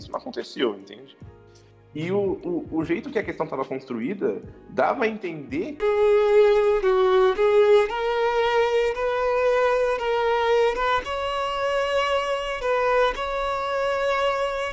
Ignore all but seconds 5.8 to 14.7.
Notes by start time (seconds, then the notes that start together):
5.80 G#4
6.82 F#4
7.36 G#4
7.89 A#4
8.94 B4
9.98 A#4
10.75 B4
11.04 C#5
12.61 B4
13.15 C#5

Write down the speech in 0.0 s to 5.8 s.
isso não aconteceu, entende? E o, o, o, jeito que a questão estava construída dava a entender